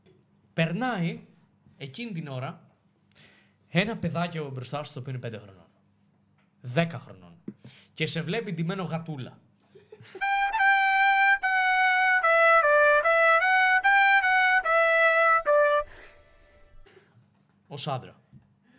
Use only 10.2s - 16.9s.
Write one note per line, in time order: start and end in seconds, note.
10.20 10.50 G5
10.52 10.58 A5
10.58 11.39 G5
11.42 12.22 F#5
12.22 12.62 E5
12.62 13.02 D5
13.03 13.40 E5
13.40 13.80 F#5
13.83 14.22 G5
14.22 14.62 F#5
14.63 15.44 E5
15.46 15.86 D5